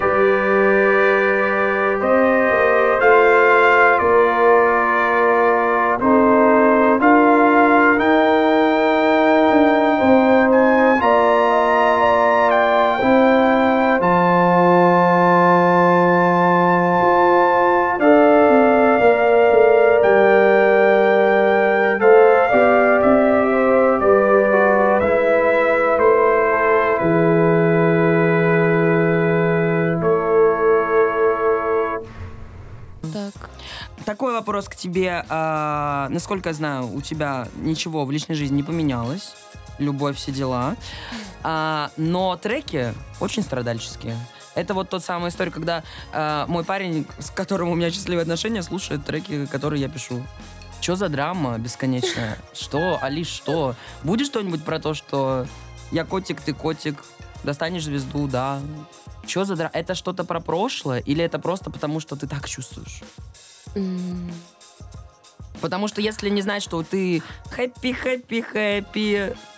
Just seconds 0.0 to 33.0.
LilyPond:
<<
  \new Staff \with { instrumentName = "trumpet" } { \time 4/4 \tempo 4 = 60 d''2 dis''4 f''4 | d''2 c''4 f''4 | g''2~ g''8 gis''8 ais''4~ | ais''8 g''4. a''2~ |
a''2 f''2 | g''2 f''4 e''4 | d''4 e''4 c''4 b'4~ | b'2 cis''2 | }
  \new Staff \with { instrumentName = "horn" } { \time 4/4 b'2 c''2 | ais'2 a'4 ais'4~ | ais'2 c''4 d''8 dis''8 | d''4 c''2.~ |
c''2 d''2~ | d''2 c''8 d''4 c''8 | b'2~ b'8 a'8 gis'4~ | gis'2 a'2 | }
  \new Staff \with { instrumentName = "trombone" } { \time 4/4 g'2. f'4~ | f'2 dis'4 f'4 | dis'2. f'4~ | f'4 e'4 f'2~ |
f'2 a'4 ais'4~ | ais'2 a'8 g'4.~ | g'8 fis'8 e'2.~ | e'1 | }
  \new Staff \with { instrumentName = "tuba" } { \time 4/4 g2 c'8 ais8 a4 | ais2 c'4 d'4 | dis'4. d'8 c'4 ais4~ | ais4 c'4 f2~ |
f4 f'4 d'8 c'8 ais8 a8 | g2 a8 b8 c'4 | g4 gis4 a4 e4~ | e2 a2 | }
>>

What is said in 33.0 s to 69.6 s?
Поэтому так. Такой вопрос к тебе. а, насколько я знаю, у тебя ничего в личной жизни не поменялось. Любовь, все дела. А, но треки очень страдальческие. Это вот тот самая история, когда а, мой парень, с которым у меня счастливые отношения, слушает треки, которые я пишу. Что за драма бесконечная? Что, Алиш, что? Будет что-нибудь про то, что я котик, ты котик, достанешь звезду, да? Что за драма? Это что-то про прошлое или это просто потому, что ты так чувствуешь? Потому что если не знать, что ты хэппи, хэппи, хэппи,